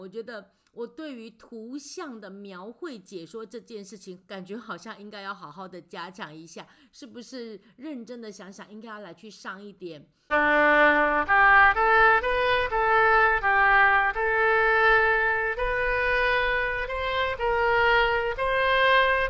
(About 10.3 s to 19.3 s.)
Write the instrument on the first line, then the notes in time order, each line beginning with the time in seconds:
oboe
10.30 D4
11.27 G4
11.74 A4
12.21 B4
12.70 A4
13.41 G4
14.14 A4
15.57 B4
16.87 C5
17.38 A#4
18.37 C5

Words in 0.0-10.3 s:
我觉得我对于图像的描绘解说这件事情，感觉好像应该要好好的加强一下，是不是？认真的想想，应该要来去上一点。